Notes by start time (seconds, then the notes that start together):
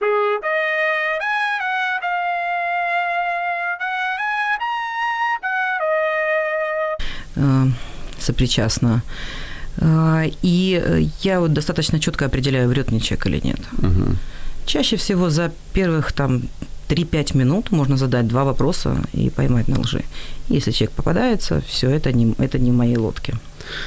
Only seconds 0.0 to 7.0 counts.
0.01 G#4
0.42 D#5
1.19 G#5
1.60 F#5
2.01 F5
3.79 F#5
4.17 G#5
4.59 A#5
5.42 F#5
5.79 D#5